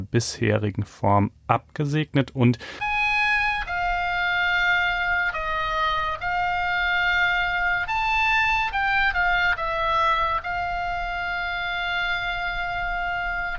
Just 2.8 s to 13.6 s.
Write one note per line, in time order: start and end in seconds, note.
2.80 3.65 G#5
3.66 5.33 F5
5.33 6.17 D#5
6.20 7.87 F5
7.87 8.72 A5
8.72 9.13 G5
9.13 9.55 F5
9.56 10.41 E5
10.43 13.59 F5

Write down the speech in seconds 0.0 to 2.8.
bisherigen Form abgesegnet und